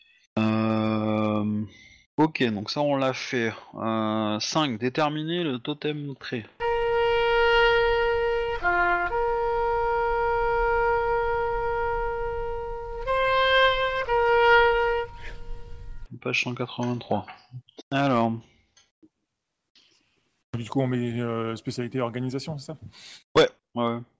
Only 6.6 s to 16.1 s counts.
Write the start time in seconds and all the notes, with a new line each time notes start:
6.60 A#4
8.61 F4
9.10 A#4
13.06 C5
14.07 A#4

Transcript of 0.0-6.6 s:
Euh... Ok, donc ça on l'a fait. Euh, 5. Déterminer le totem trait.